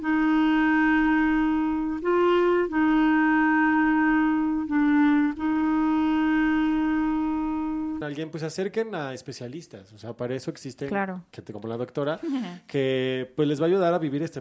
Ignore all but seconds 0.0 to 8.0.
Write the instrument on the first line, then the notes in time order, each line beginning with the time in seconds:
clarinet
0.00 D#4
2.02 F4
2.68 D#4
4.66 D4
5.36 D#4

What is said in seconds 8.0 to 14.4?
a alguien, pues acerquen a especialistas. O sea, para eso existen Claro. gente como la doctora, que pues les va a ayudar a vivir este